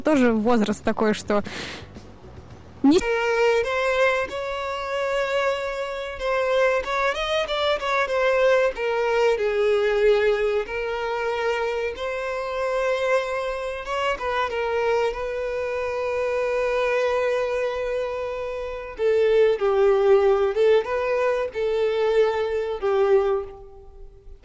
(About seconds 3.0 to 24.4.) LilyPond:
\new Staff \with { instrumentName = "violin" } { \time 4/4 \tempo 4 = 94 ais'4 c''4 cis''2~ | cis''4 c''4 cis''8 dis''8 d''8 cis''8 | c''4 ais'4 gis'2 | ais'2 c''2~ |
c''4 cis''8 b'8 ais'4 b'4~ | b'1~ | b'4 a'4 g'4. a'8 | b'4 a'2 g'4 | }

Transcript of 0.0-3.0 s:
тоже возраст такой, что не